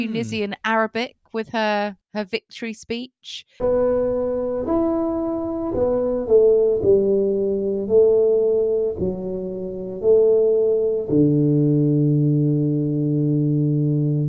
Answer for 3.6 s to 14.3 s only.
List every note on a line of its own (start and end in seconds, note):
3.60 4.66 B3
4.66 5.73 E4
5.74 6.27 B3
6.27 6.80 A3
6.82 7.88 G3
7.88 8.95 A3
8.99 10.01 F#3
10.01 11.08 A3
11.09 14.28 D3